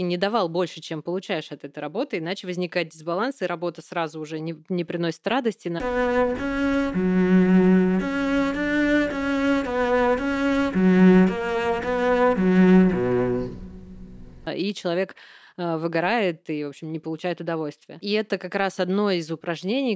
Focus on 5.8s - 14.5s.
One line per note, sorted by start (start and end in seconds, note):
5.80 6.35 B3
6.38 6.93 C#4
6.94 8.00 F#3
8.00 8.54 C#4
8.54 9.09 D4
9.11 9.64 C#4
9.64 10.18 B3
10.18 10.72 C#4
10.74 11.27 F#3
11.27 11.82 A#3
11.83 12.36 B3
12.36 12.91 F#3
12.92 13.47 B2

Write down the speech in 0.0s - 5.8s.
не давал больше, чем получаешь от этой работы, иначе возникает дисбаланс, и работа сразу уже не, не приносит радости,